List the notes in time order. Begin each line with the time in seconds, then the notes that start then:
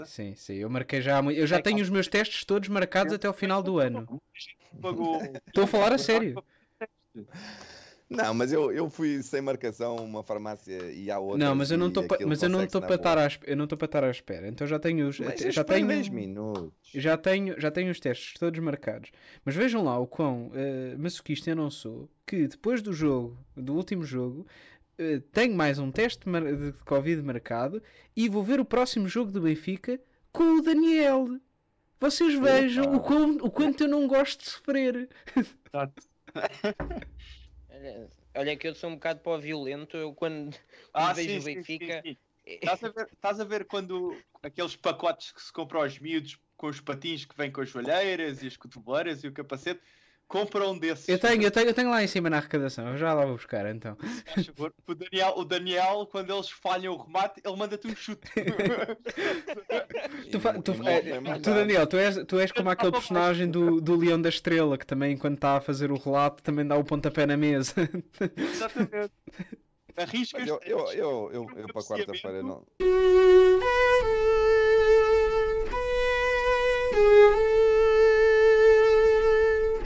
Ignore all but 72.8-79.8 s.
72.80 F#4
73.61 B4
74.01 A4
75.71 B4
76.93 G#4
77.33 A4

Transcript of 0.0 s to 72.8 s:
sim, sim. Eu marquei já Eu já tenho os meus testes todos marcados até ao final do ano. Estou a falar a sério. Não, mas eu, eu fui sem marcação a uma farmácia e há outra. Não, mas eu não estou mas eu não estou para estar à espera. Eu não estou para estar à espera. Então já tenho os Mas já tenho 10 minutos. já tenho já tenho os testes todos marcados. Mas vejam lá o quão eh, masoquista eu não sou, que depois do jogo, do último jogo, eh, tenho mais um teste de Covid marcado e vou ver o próximo jogo do Benfica com o Daniel. Vocês vejam o, quão, o quanto eu não gosto de sofrer. Olha, olha que eu sou um bocado para o violento, eu quando Ah, vejo sim, o Benfica. sim, sim. Estás a, ver, estás a ver quando aqueles pacotes que se compram aos miúdos com os patins que vêm com as joelheiras e as cotoveleiras e o capacete? Compra um desses. Eu tenho, eu tenho, eu tenho lá em cima na arrecadação. Eu já lá vou buscar então. Faz favor. O Daniel, o Daniel, quando eles falham o remate, ele manda-te um chute. Tu, fa- tu, eh, é tu, nada. Daniel, tu és, tu és como aquele personagem do, do Leão da Estrela que também, quando está a fazer o relato, também dá o pontapé na mesa. Exatamente. Arriscas, eu, eu, eu, eu, eu para quarta-feira não.